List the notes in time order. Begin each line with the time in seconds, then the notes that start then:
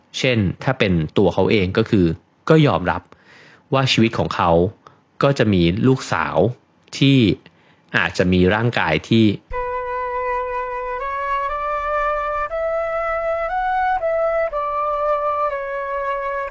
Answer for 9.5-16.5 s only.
9.51 B4
11.00 C#5
11.48 D5
12.49 E5
13.48 F#5
14.00 E5
14.50 D5
15.50 C#5